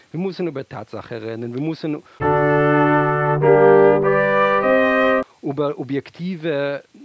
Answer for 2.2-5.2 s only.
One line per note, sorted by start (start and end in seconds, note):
2.20 3.40 D3
2.20 3.39 D4
2.20 3.41 F#4
2.20 3.41 A4
3.39 4.62 G3
3.39 4.00 A#3
3.39 4.01 D4
3.39 4.02 G4
4.01 5.23 G4
4.01 4.62 B4
4.01 4.61 D5
4.61 5.23 C4
4.61 5.22 C5
4.61 5.22 D#5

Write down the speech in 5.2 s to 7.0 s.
über objektive